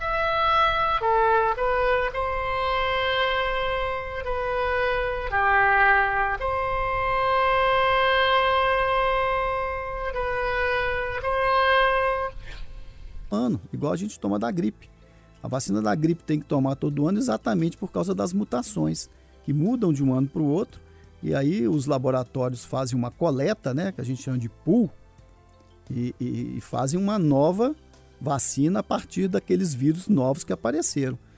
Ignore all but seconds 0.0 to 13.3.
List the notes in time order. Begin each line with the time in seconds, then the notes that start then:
0.00 E5
1.01 A4
1.57 B4
2.13 C5
4.24 B4
5.30 G4
6.39 C5
10.13 B4
11.22 C5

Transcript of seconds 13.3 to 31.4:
ano, igual a gente toma da gripe. A vacina da gripe tem que tomar todo ano exatamente por causa das mutações, que mudam de um ano para o outro, e aí os laboratórios fazem uma coleta, né, que a gente chama de pool, e, e, e fazem uma nova vacina a partir daqueles vírus novos que apareceram.